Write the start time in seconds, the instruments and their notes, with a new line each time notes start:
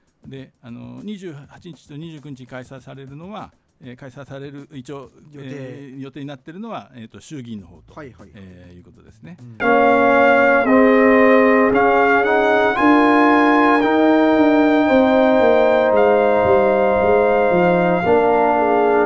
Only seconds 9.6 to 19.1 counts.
9.60 tuba A#3, trombone C#4, horn C#5, trumpet F5
10.64 tuba C4, trombone C4, horn G#4, trumpet D#5
11.71 tuba C#4, trombone C#4, trumpet F5
12.24 trombone D#4, trumpet F#5
12.74 tuba D4, trombone F4, horn A#4, trumpet G#5
13.81 trombone D#4, tuba D#4, trumpet G5
14.35 tuba D4
14.86 tuba C4, horn C5
15.39 tuba A#3
15.91 tuba G#3, trumpet F5
16.44 tuba G3
17.01 tuba G#3
17.50 tuba F3
18.04 tuba A#3, trombone D4, horn A#4
18.57 horn G#4